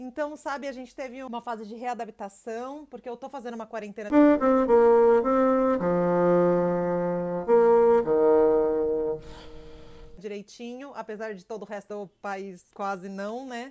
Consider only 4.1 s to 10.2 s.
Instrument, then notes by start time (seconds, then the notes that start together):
bassoon
4.10 D4
4.39 C4
4.67 A#3
5.22 C4
5.79 F3
7.46 A#3
8.04 D#3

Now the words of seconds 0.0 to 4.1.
Então, sabe, a gente teve uma fase de readaptação, porque eu tô fazendo uma quarentena